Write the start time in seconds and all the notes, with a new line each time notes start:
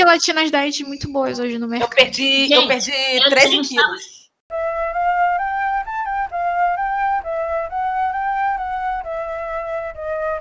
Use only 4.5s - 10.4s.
4.50 E5
4.92 F5
5.38 G5
5.85 A5
6.05 G5
6.31 F5
6.76 G5
7.23 E5
7.69 F#5
8.12 G5
8.57 F#5
9.03 E5
9.94 D#5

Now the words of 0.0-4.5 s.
perdi, gelatinas diet muito boas hoje no eu mercado. perdi, eu Gente, perdi eu 13 tenho, quilos.